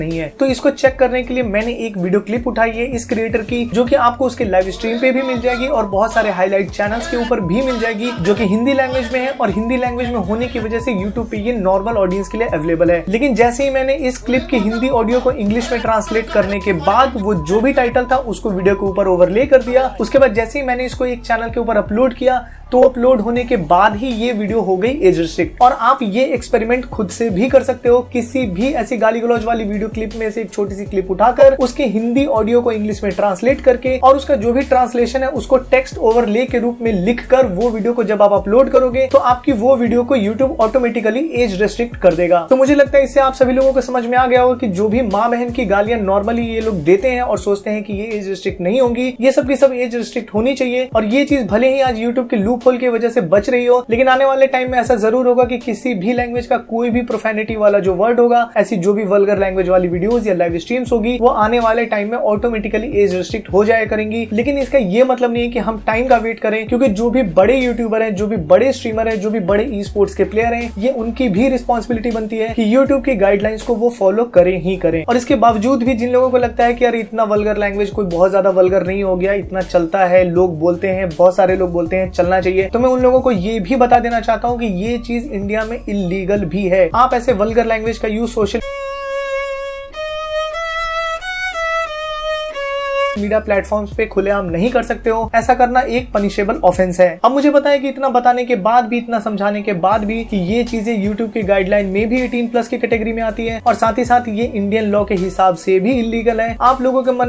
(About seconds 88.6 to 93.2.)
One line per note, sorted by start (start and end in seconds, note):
88.60 89.91 C#5
89.93 90.53 D#5
90.53 91.18 E5
91.21 91.53 F#5
91.53 91.86 E5
91.86 92.51 D#5
92.53 93.16 C#5